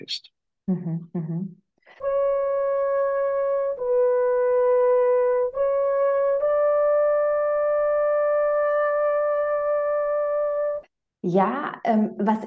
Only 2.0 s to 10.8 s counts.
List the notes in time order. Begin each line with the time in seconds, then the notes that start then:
2.00 C#5
3.77 B4
5.53 C#5
6.40 D5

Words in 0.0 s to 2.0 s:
ist. Mhm, mhm.